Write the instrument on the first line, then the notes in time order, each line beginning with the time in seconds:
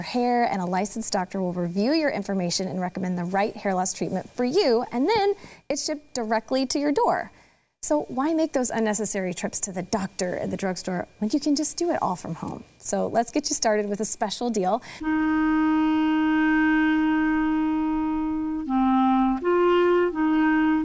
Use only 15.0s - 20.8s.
clarinet
15.00 D#4
18.66 C4
19.41 F4
20.11 D#4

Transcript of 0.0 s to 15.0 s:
hair, and a licensed doctor will review your information and recommend the right hair loss treatment for you, and then it's shipped directly to your door. So why make those unnecessary trips to the doctor and the drugstore when you can just do it all from home? So let's get you started with a special deal.